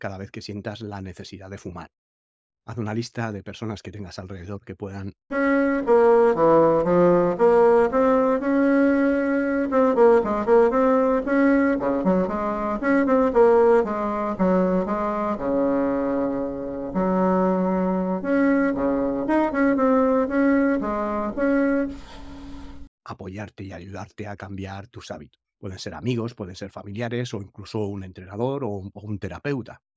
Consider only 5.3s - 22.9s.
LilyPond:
\new Staff \with { instrumentName = "bassoon" } { \time 4/4 \tempo 4 = 116 cis'4 ais4 e4 f4 | ais4 c'4 cis'2~ | cis'8 c'8 ais8 gis8 ais8 c'4 cis'8~ | cis'8 cis8 fis8 gis4 cis'8 c'8 ais8~ |
ais8 gis4 fis4 gis4 cis8~ | cis2~ cis8 fis4.~ | fis4 cis'4 cis4 dis'8 cis'8 | c'4 cis'4 gis4 cis'4 | }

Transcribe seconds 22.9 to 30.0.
apoyarte y ayudarte a cambiar tus hábitos. Pueden ser amigos, pueden ser familiares o incluso un entrenador o un, o un terapeuta.